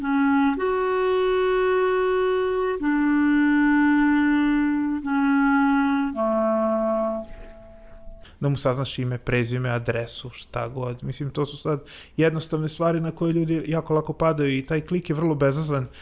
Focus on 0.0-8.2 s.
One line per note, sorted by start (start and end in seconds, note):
0.00 0.56 C#4
0.56 2.78 F#4
2.79 5.02 D4
5.02 6.13 C#4
6.13 7.24 A3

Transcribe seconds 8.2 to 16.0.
da mu saznaš ime, prezime, adresu, šta god. Mislim, to su sad jednostavne stvari na koje ljudi jako lako padaju i taj klik je vrlo bezazlen